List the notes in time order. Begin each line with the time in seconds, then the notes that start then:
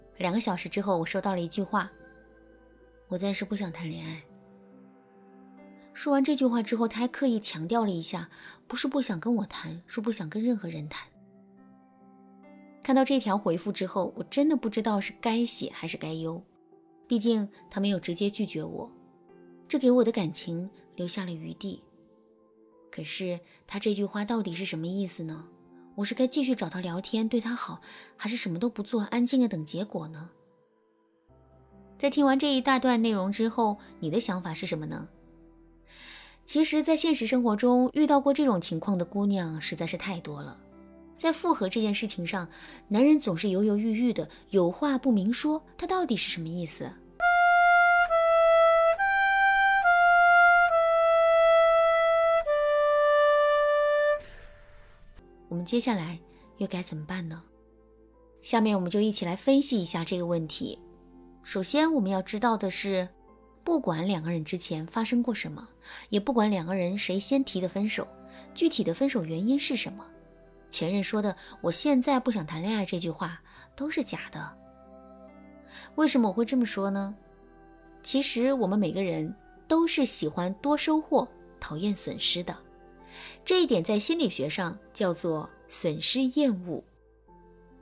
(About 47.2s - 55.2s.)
47.20 F5
48.08 E5
48.97 G5
49.82 F5
50.69 E5
52.45 D5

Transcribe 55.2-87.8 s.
我们接下来又该怎么办呢？下面我们就一起来分析一下这个问题。首先，我们要知道的是，不管两个人之前发生过什么，也不管两个人谁先提的分手，具体的分手原因是什么，前任说的“我现在不想谈恋爱”这句话都是假的。为什么我会这么说呢？其实我们每个人都是喜欢多收获、讨厌损失的，这一点在心理学上叫做损失厌恶。